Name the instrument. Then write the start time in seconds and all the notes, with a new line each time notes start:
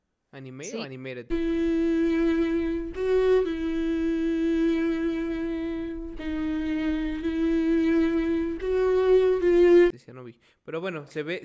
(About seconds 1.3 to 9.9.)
viola
1.30 E4
2.95 F#4
3.45 E4
6.18 D#4
7.22 E4
8.60 F#4
9.41 F4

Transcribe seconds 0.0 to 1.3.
¿Anime o animated?